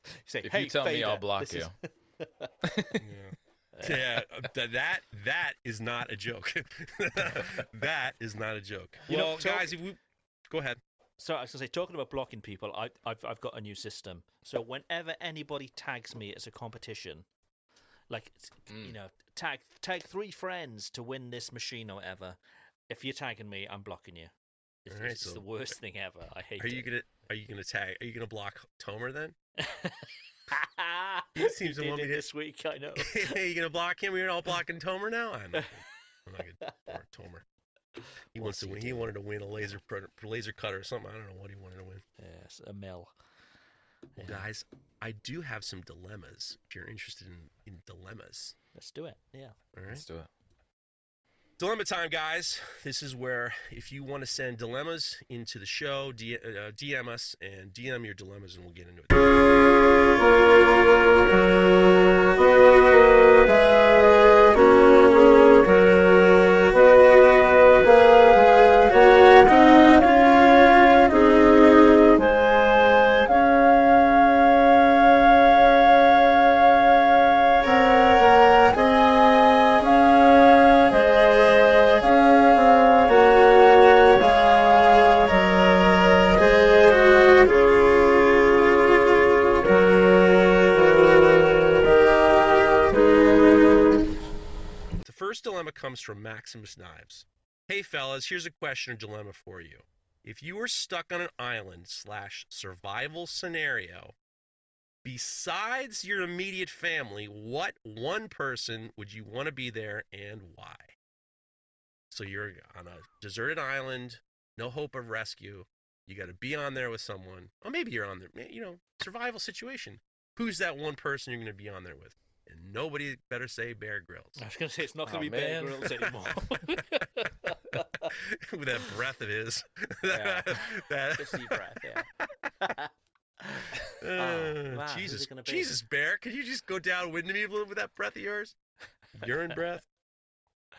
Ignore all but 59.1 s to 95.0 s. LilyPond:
<<
  \new Staff \with { instrumentName = "flute" } { \time 4/4 \tempo 4 = 55 cis''2. dis''4 | e''8 dis''8 cis''2 dis''4 | f''4 fis''4 f''4 dis''4 | gis''4 f''2.~ |
f''4 fis''4 gis''4 f''4 | dis''4 f''4 fis''4 f''4 | dis''2 cis''2~ | cis''2 dis''4 b'4 | }
  \new Staff \with { instrumentName = "clarinet" } { \time 4/4 gis'4 ais'2 b'4~ | b'4 fis'8 gis'8 ais'4 b'4~ | b'4 cis''8 dis''8 cis''4 gis'4 | c''4 cis''2.~ |
cis''2 dis''4 cis''4 | c''4 cis''2.~ | cis''4 c''4 gis'2 | ais'2. gis'4 | }
  \new Staff \with { instrumentName = "cello" } { \time 4/4 f'2 fis'2 | gis'4 cis'4 fis'2 | gis'4 fis'8 dis'8 f'4 dis'4 | gis'1~ |
gis'4 ais'4 gis'2~ | gis'2 fis'4 gis'4 | ais'4 gis'8 fis'8 f'2 | fis'2 g'4 dis'4 | }
  \new Staff \with { instrumentName = "bassoon" } { \time 4/4 cis'4 ais4 fis4 b8 ais8 | gis4 ais4 fis4 b4 | ais8 gis8 ais8 c'8 cis'4 c'4 | gis4 cis'2.~ |
cis'4 c'8 ais8 c'4 cis'4 | gis4 cis'8 c'8 ais4 gis4 | fis4 gis4 cis2 | fis4 e4 dis4 gis4 | }
>>